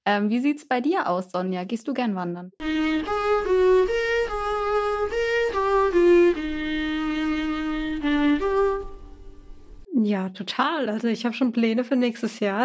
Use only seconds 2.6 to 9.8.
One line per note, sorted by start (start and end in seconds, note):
2.60 3.01 D#4
3.06 3.45 G#4
3.45 3.86 F#4
3.87 4.27 A#4
4.27 5.10 G#4
5.11 5.52 A#4
5.53 5.92 G4
5.92 6.33 F4
6.35 8.01 D#4
8.01 8.40 D4
8.40 8.81 G4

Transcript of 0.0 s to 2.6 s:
Ähm, wie sieht es bei dir aus, Sonja? Gehst du gern wandern?